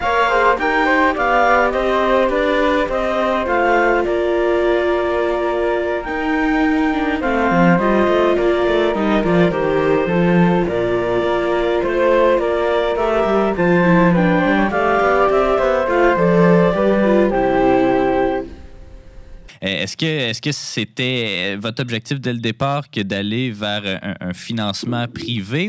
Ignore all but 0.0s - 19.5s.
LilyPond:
<<
  \new Staff \with { instrumentName = "clarinet" } { \time 4/4 \tempo 4 = 104 f''4 g''4 f''4 dis''4 | d''4 dis''4 f''4 d''4~ | d''2~ d''8 g''4.~ | g''8 f''4 dis''4 d''4 dis''8 |
d''8 c''2 d''4.~ | d''8 c''4 d''4 e''4 a''8~ | a''8 g''4 f''4 e''4 f''8 | d''2 c''2 | }
  \new Staff \with { instrumentName = "flute" } { \time 4/4 cis''8 c''8 ais'8 c''8 d''4 c''4 | b'4 c''2 ais'4~ | ais'1~ | ais'8 c''2 ais'4.~ |
ais'4. a'4 ais'4.~ | ais'8 c''4 ais'2 c''8~ | c''8 b'8 c''16 cis''16 d''4. c''4~ | c''4 b'4 g'2 | }
  \new Staff \with { instrumentName = "viola" } { \time 4/4 ais'8 gis'8 g'2.~ | g'2 f'2~ | f'2~ f'8 dis'4. | d'8 c'4 f'2 dis'8 |
f'8 g'4 f'2~ f'8~ | f'2~ f'8 g'4 f'8 | e'8 d'4 g'2 f'8 | a'4 g'8 f'8 e'2 | }
  \new Staff \with { instrumentName = "cello" } { \time 4/4 ais4 dis'4 b4 c'4 | d'4 c'4 a4 ais4~ | ais2~ ais8 dis'4.~ | dis'8 a8 f8 g8 a8 ais8 a8 g8 |
f8 dis4 f4 ais,4 ais8~ | ais8 a4 ais4 a8 g8 f8~ | f4 g8 a8 b8 c'8 b8 a8 | f4 g4 c2 | }
>>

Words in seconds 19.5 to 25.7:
Euh, Est-ce que, est-ce que c'était euh, votre objectif dès le départ que d'aller vers un, un financement privé